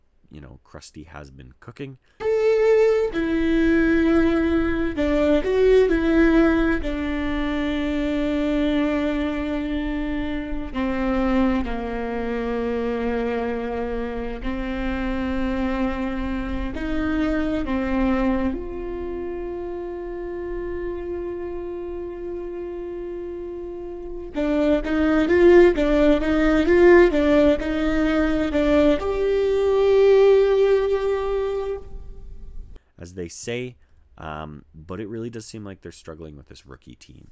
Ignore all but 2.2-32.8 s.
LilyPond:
\new Staff \with { instrumentName = "viola" } { \time 4/4 \tempo 4 = 65 a'4 e'2 d'8 fis'8 | e'4 d'2.~ | d'4~ d'16 c'4 ais4.~ ais16~ | ais4~ ais16 c'2~ c'8 dis'16~ |
dis'8. c'4 f'2~ f'16~ | f'1 | d'8 dis'8 f'8 d'8 dis'8 f'8 d'8 dis'8~ | dis'8 d'8 g'2. | }